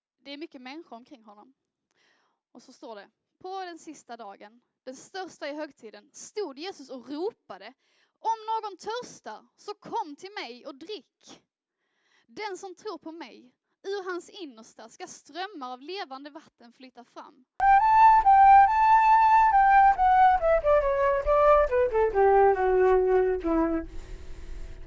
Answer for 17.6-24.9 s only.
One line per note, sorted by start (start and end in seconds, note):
17.60 17.79 G5
17.79 18.22 A5
18.24 18.67 G5
18.67 19.51 A5
19.51 19.94 G5
19.96 20.39 F#5
20.40 20.61 E5
20.62 20.81 D5
20.81 21.24 C#5
21.25 21.68 D5
21.68 21.90 B4
21.90 22.12 A4
22.13 22.54 G4
22.54 23.40 F#4
23.43 23.86 E4